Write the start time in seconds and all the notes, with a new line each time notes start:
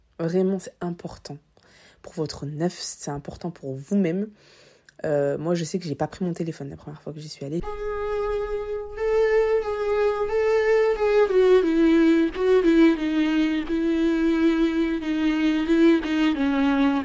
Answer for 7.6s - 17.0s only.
7.62 G#4
8.97 A4
9.62 G#4
10.29 A4
10.96 G#4
11.29 F#4
11.62 E4
12.35 F#4
12.63 E4
12.96 D#4
13.68 E4
15.01 D#4
15.66 E4
16.04 D#4
16.35 C#4